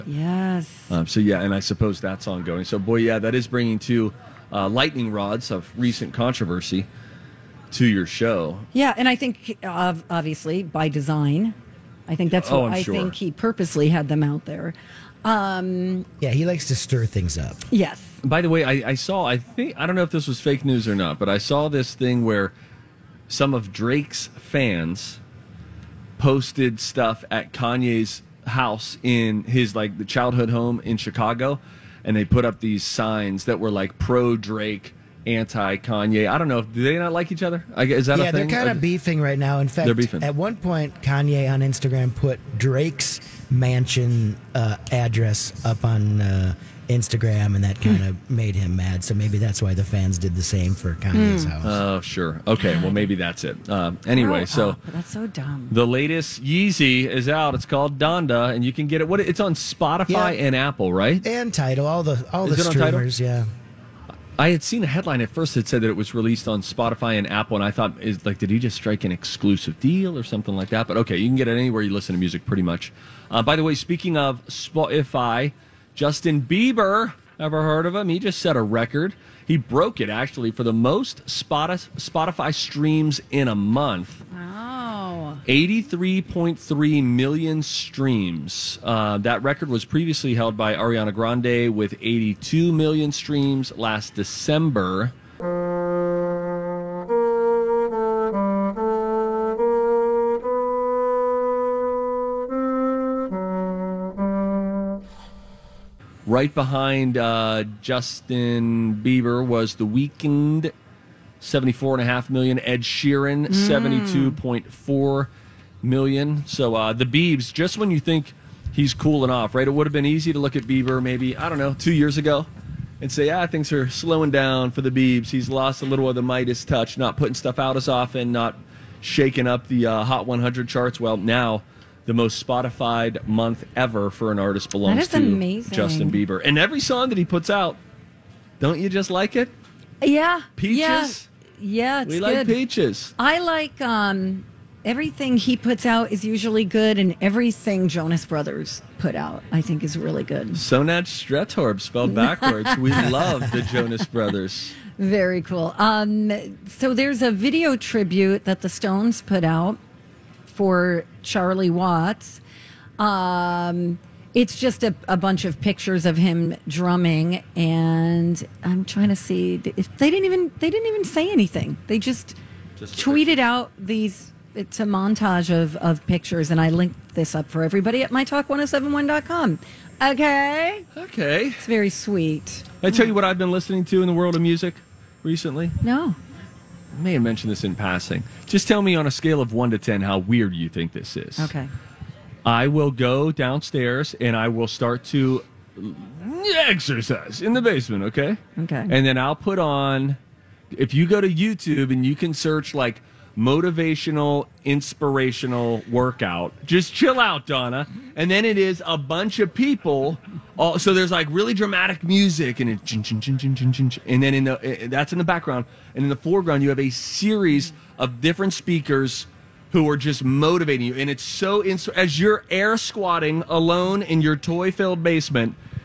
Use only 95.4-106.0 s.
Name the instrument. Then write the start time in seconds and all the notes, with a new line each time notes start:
bassoon
95.40 F3
97.07 A#3
97.89 A3
98.31 G3
98.74 A3
99.56 A#3
100.41 B3
102.48 C4
103.29 F#3
104.16 G3